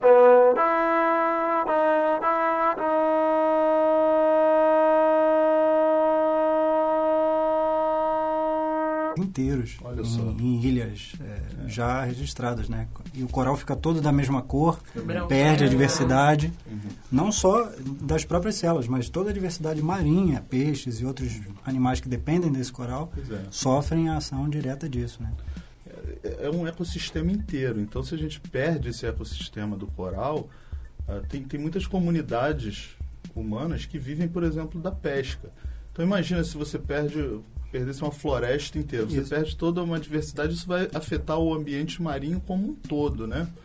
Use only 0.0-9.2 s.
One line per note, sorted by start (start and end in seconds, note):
0.02 0.56 B3
0.56 1.66 E4
1.66 2.21 D#4
2.21 2.77 E4
2.77 9.16 D#4